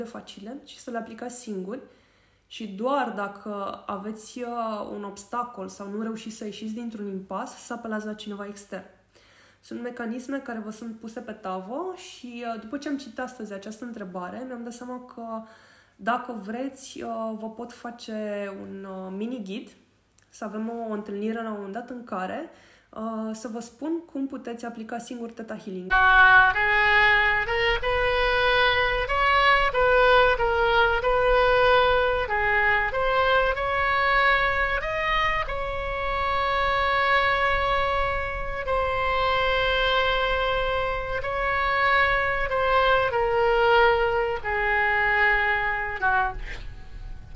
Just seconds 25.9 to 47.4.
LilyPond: \new Staff \with { instrumentName = "oboe" } { \time 4/4 \tempo 4 = 94 fis'4 gis'4. ais'8 b'4~ | b'4 cis''4 b'4 ais'4 | b'2 gis'4 c''4 | cis''2 dis''4 cis''4~ |
cis''1 | c''1 | cis''2 c''4 ais'4~ | ais'4 gis'2~ gis'8 fis'8 | }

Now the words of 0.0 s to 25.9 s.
facile și să le aplicați singuri Și doar dacă aveți uh, un obstacol sau nu reușiți să ieșiți dintr-un impas, să apelați la cineva extern. Sunt mecanisme care vă sunt puse pe tavă și uh, după ce am citit astăzi această întrebare, mi-am dat seama că dacă vreți, uh, vă pot face un mini-ghid, să avem o întâlnire la un moment dat în care să vă spun cum puteți aplica singur Theta Healing.